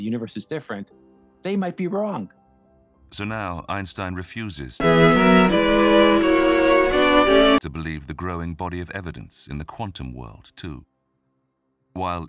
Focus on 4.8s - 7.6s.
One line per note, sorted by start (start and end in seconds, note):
4.80 5.14 E3
4.80 5.48 B3
4.80 5.15 G#4
4.80 5.50 E5
5.14 5.49 F#3
5.14 5.50 A#4
5.48 6.21 G#3
5.48 6.88 E4
5.48 6.20 B4
5.48 6.20 D5
6.21 6.91 A#3
6.21 7.24 F#4
6.21 6.91 C#5
6.91 7.26 B3
6.91 7.27 D4
6.91 7.58 D5
7.24 7.58 A3
7.24 7.58 C#4
7.24 7.42 G4
7.46 7.58 D5